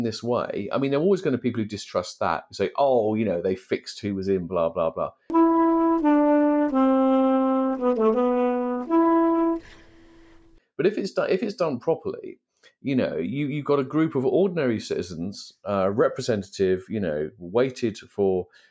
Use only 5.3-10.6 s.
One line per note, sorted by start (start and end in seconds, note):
5.30 6.00 E4
6.00 6.70 D4
6.70 7.77 C4
7.78 7.96 B3
7.96 8.13 A3
8.13 8.85 B3
8.86 9.58 E4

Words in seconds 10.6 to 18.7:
But if it's done, if it's done properly, you know, you, you've got a group of ordinary citizens, uh, representative, you know, weighted for